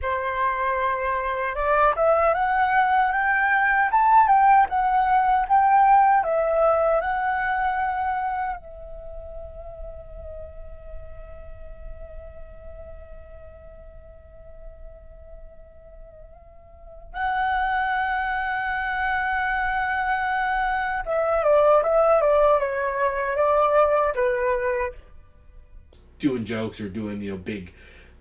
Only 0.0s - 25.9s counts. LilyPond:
\new Staff \with { instrumentName = "flute" } { \time 4/4 \tempo 4 = 77 c''2 d''8 e''8 fis''4 | g''4 a''8 g''8 fis''4 g''4 | e''4 fis''2 e''4~ | e''1~ |
e''1~ | e''2 fis''2~ | fis''2. e''8 d''8 | e''8 d''8 cis''4 d''4 b'4 | }